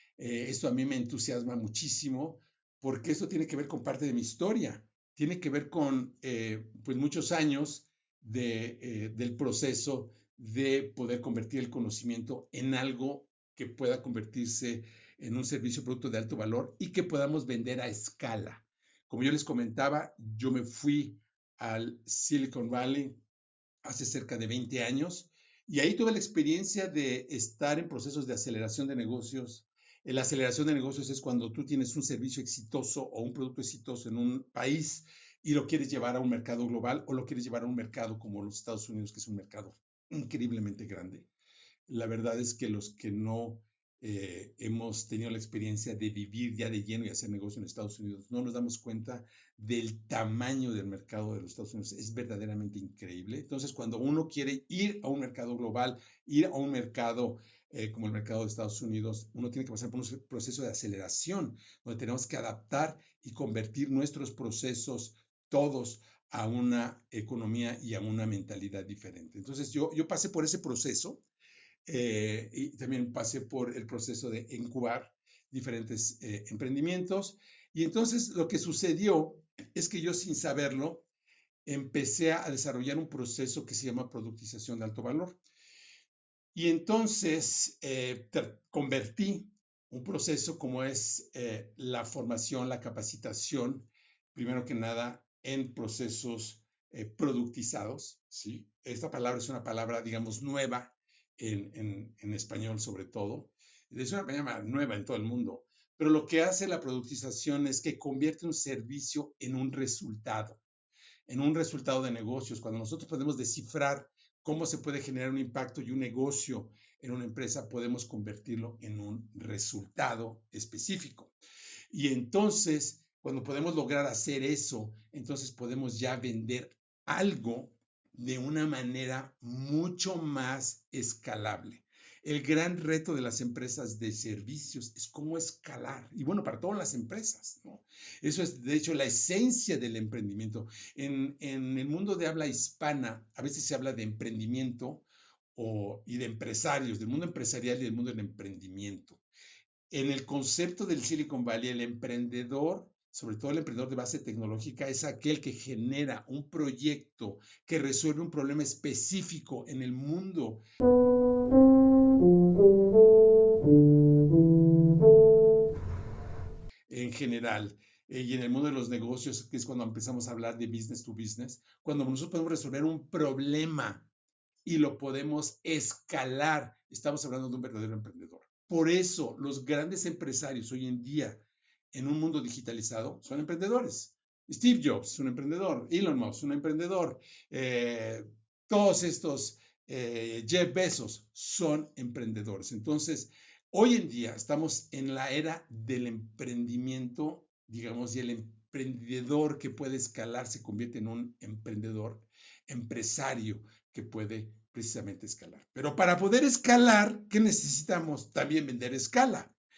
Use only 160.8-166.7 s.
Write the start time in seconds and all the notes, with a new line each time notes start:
160.80 B3
161.50 C4
162.20 F3
162.57 G3
162.92 A3
163.63 D3
164.29 E3
165.00 A3